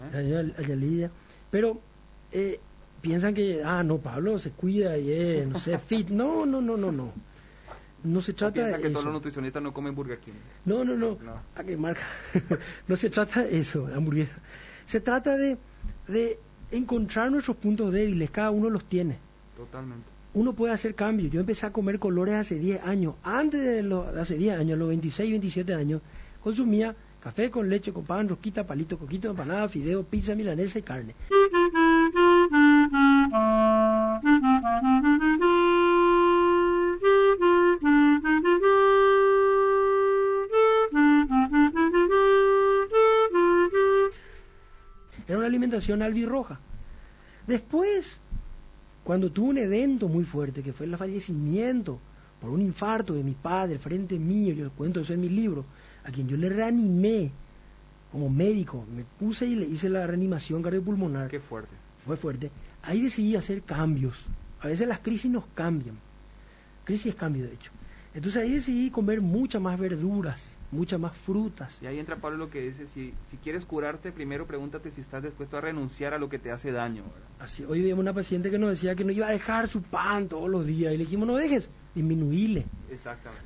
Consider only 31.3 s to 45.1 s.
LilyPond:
\new Staff \with { instrumentName = "clarinet" } { \time 4/4 \tempo 4 = 150 g'8 f'8 e'4 f'4 d'4 | cis'4 a2~ a16 d'8 c'16~ | c'16 ais8 c'8 d'8 dis'8 f'4.~ f'16~ | f'2~ f'16 g'4 f'8.~ |
f'16 d'4 dis'8 f'8 g'4.~ g'16~ | g'2. a'4 | d'4 c'8 d'8 e'8 f'8 g'4~ | g'4 a'4 f'4 g'4 | }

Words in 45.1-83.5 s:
Era una alimentación albirroja. Después, cuando tuve un evento muy fuerte, que fue el fallecimiento por un infarto de mi padre, frente mío, yo cuento eso en mi libro, a quien yo le reanimé como médico, me puse y le hice la reanimación cardiopulmonar. Qué fuerte. Fue fuerte. Ahí decidí hacer cambios. A veces las crisis nos cambian. Crisis es cambio, de hecho. Entonces ahí decidí comer muchas más verduras, muchas más frutas. Y ahí entra Pablo lo que dice, si, si quieres curarte, primero pregúntate si estás dispuesto a renunciar a lo que te hace daño. Así, hoy vimos una paciente que nos decía que no iba a dejar su pan todos los días y le dijimos, no dejes, disminuíle. Exactamente.